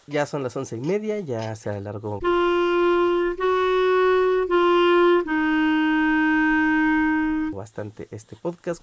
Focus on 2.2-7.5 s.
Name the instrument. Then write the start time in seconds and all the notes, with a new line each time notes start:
clarinet
2.22 F4
3.37 F#4
4.48 F4
5.24 D#4